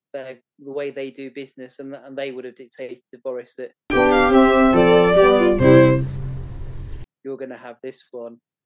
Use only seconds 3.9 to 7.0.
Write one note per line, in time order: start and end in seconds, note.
3.90 4.29 B3
3.90 4.30 D4
3.90 4.72 G4
3.90 4.11 G5
4.11 4.32 F5
4.29 4.71 C4
4.29 5.14 C4
4.29 4.75 E5
4.72 5.15 F3
4.72 5.14 A4
4.72 5.58 D5
5.15 5.57 G3
5.15 5.56 B3
5.15 5.37 G4
5.39 5.60 F4
5.56 6.00 C3
5.56 5.98 G3
5.56 6.04 E4
5.56 6.00 C5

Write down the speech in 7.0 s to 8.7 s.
you're going to have this one.